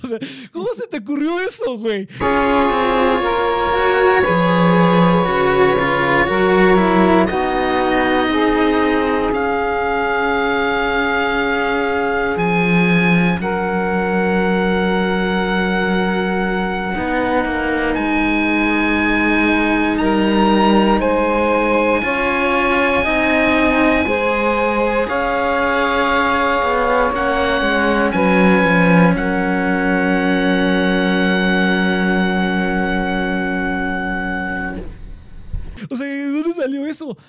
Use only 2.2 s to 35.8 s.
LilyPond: <<
  \new Staff \with { instrumentName = "oboe" } { \time 4/4 \tempo 4 = 59 cis''1~ | cis''4 dis''2 f''4~ | f''2 gis''4 fis''4~ | fis''2.~ fis''8 gis''8~ |
gis''4. ais''4 gis''4.~ | gis''2~ gis''8 f''4.~ | f''8 fis''4 gis''4 fis''4.~ | fis''1 | }
  \new Staff \with { instrumentName = "saxophone" } { \time 4/4 gis'4 ais'4 b'2 | ais'4 fis'4 gis'2~ | gis'2. ais'4~ | ais'2~ ais'8 b'4.~ |
b'4. ais'4 c''4 cis''8~ | cis''8 dis''4 c''4 cis''4.~ | cis''4. b'4 ais'4.~ | ais'1 | }
  \new Staff \with { instrumentName = "cello" } { \time 4/4 f'4. fis'8 gis'4 fis'8 f'8 | fis'8 e'8 dis'2 cis'4~ | cis'1~ | cis'2~ cis'8 dis'4.~ |
dis'2.~ dis'8 f'8~ | f'8 dis'4 gis'2~ gis'8~ | gis'8 cis'2.~ cis'8~ | cis'1 | }
  \new Staff \with { instrumentName = "cello" } { \time 4/4 cis'8 c'8 ais4 f4 cis4 | fis4 b4 c'4 cis'4~ | cis'2 f4 fis4~ | fis2~ fis8 b8 ais8 gis8~ |
gis4. g4 gis4 cis'8~ | cis'8 c'4 gis4 cis'4. | b8 ais8 gis8 fis8 f8 fis4.~ | fis1 | }
>>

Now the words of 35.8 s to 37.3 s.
O sea, ¿de dónde salió eso?